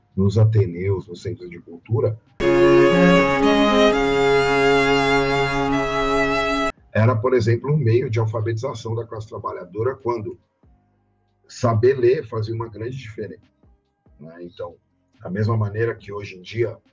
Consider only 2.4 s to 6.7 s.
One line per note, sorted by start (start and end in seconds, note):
2.40 2.90 C#3
2.40 2.92 F4
2.40 6.70 G#4
2.40 3.42 C#5
2.90 3.16 F3
2.90 3.68 C#4
3.20 3.41 C#3
3.41 3.92 G#3
3.41 3.92 D#5
3.68 3.91 C4
3.91 6.70 C#3
3.91 6.70 C#4
3.91 5.70 F5
5.71 6.70 E5